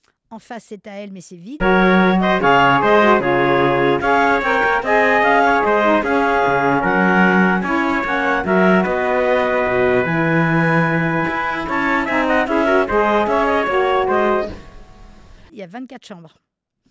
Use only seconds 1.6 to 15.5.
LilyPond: <<
  \new Staff \with { instrumentName = "clarinet" } { \time 4/4 \tempo 4 = 149 cis''4. dis''8 f''4 dis''4 | cis''2 f''4 g''4 | gis''4 f''4 dis''4 f''4~ | f''4 fis''2 gis''4 |
fis''4 e''4 dis''2~ | dis''4 gis''2.~ | gis''4 a''4 gis''8 fis''8 e''4 | dis''4 e''8 dis''8 cis''4 dis''4 | }
  \new Staff \with { instrumentName = "trumpet" } { \time 4/4 ais'4. c''8 cis''4 c''4 | gis'2 cis''2 | dis''4. cis''8 c''4 gis'4~ | gis'4 ais'2 cis''4~ |
cis''4 ais'4 b'2~ | b'1~ | b'4 cis''4 e''8 dis''8 gis'8 ais'8 | c''4 cis''2 c''4 | }
  \new Staff \with { instrumentName = "saxophone" } { \time 4/4 fis'2 gis'4. fis'8 | f'2 gis'4 ais'4 | gis'2~ gis'8 dis'8 cis'4~ | cis'2. e'4 |
cis'4 fis'2.~ | fis'4 e'2.~ | e'2 dis'4 e'8 fis'8 | gis'2 fis'2 | }
  \new Staff \with { instrumentName = "cello" } { \time 4/4 fis2 cis4 gis4 | cis2 cis'4 c'8 ais8 | c'4 cis'4 gis4 cis'4 | cis4 fis2 cis'4 |
ais4 fis4 b2 | b,4 e2. | e'4 cis'4 c'4 cis'4 | gis4 cis'4 ais4 gis4 | }
>>